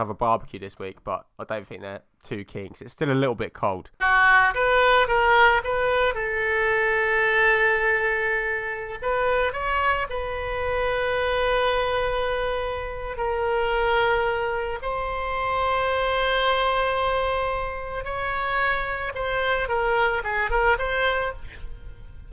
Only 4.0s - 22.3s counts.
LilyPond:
\new Staff \with { instrumentName = "oboe" } { \time 4/4 \tempo 4 = 111 fis'4 b'4 ais'4 b'4 | a'1~ | a'4~ a'16 b'4 cis''4 b'8.~ | b'1~ |
b'4 ais'2. | c''1~ | c''2 cis''2 | c''4 ais'4 gis'8 ais'8 c''4 | }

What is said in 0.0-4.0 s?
to have a barbecue this week, but I don't think they're too keen 'cause it's still a little bit cold.